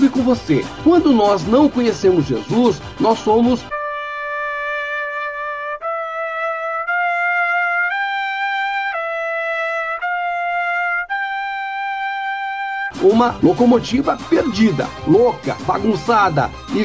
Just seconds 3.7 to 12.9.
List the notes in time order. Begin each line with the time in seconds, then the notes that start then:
3.70 D5
5.81 E5
6.86 F5
7.90 G5
8.93 E5
10.01 F5
11.08 G5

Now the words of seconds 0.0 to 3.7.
e com você. Quando nós não conhecemos Jesus, nós somos